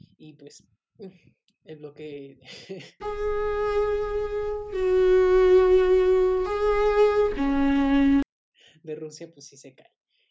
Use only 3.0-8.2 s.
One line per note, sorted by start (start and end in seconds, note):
3.01 4.73 G#4
4.73 6.45 F#4
6.45 7.32 G#4
7.36 8.23 C#4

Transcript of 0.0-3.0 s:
Y pues el bloque